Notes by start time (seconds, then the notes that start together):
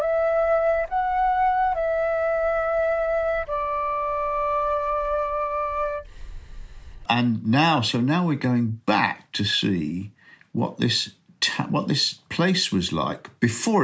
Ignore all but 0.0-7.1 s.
0.00 E5
0.89 F#5
1.75 E5
3.47 D5